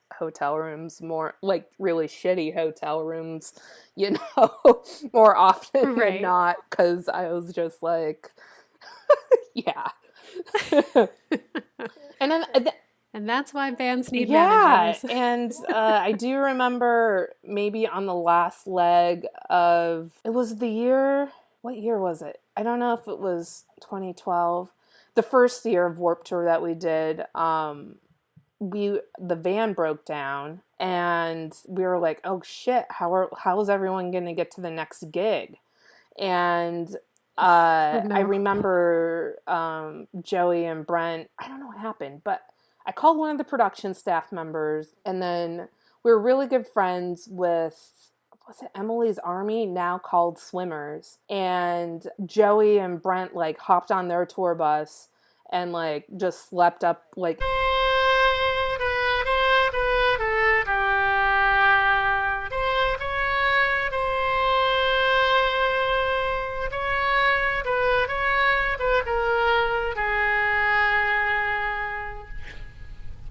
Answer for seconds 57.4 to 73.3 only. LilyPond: \new Staff \with { instrumentName = "oboe" } { \time 4/4 \tempo 4 = 129 c''2. b'4 | c''4 b'4 a'4 g'4~ | g'2. c''4 | cis''2 c''2~ |
c''1 | cis''2 b'4 cis''4~ | cis''8 b'8 ais'2 gis'4~ | gis'1 | }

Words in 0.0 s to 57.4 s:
hotel rooms more like really shitty hotel rooms you know more often Right. than not because i was just like yeah and then th- And that's why bands need yeah, managers. and uh, I do remember maybe on the last leg of it was the year. What year was it? I don't know if it was 2012, the first year of Warped Tour that we did. Um, we the van broke down, and we were like, "Oh shit! How are how is everyone going to get to the next gig?" And uh, no. I remember um, Joey and Brent. I don't know what happened, but I called one of the production staff members, and then we were really good friends with was it Emily's Army, now called SWMRS, and Joey and Brent like hopped on their tour bus and like just slept up like